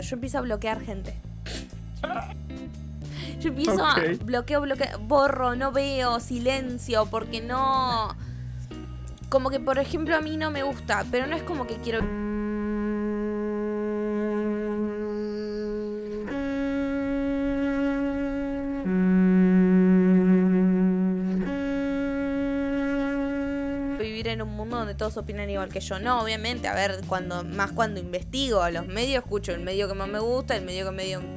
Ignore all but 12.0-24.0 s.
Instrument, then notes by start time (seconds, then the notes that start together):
cello
12.00 G#3
16.29 C#4
18.84 F#3
21.45 C#4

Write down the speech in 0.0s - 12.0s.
Yo empiezo a bloquear gente. Yo empiezo a bloqueo, bloqueo, borro, no veo, silencio, porque no. Como que, por ejemplo, a mí no me gusta, pero no es como que quiero